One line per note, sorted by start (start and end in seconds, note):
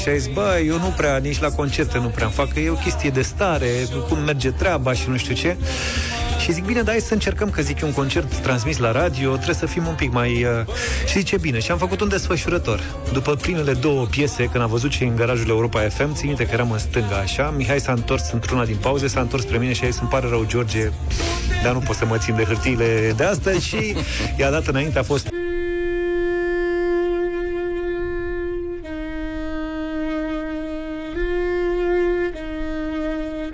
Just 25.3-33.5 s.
25.30 28.82 F4
28.82 31.15 D#4
31.15 32.33 F4
32.33 33.51 D#4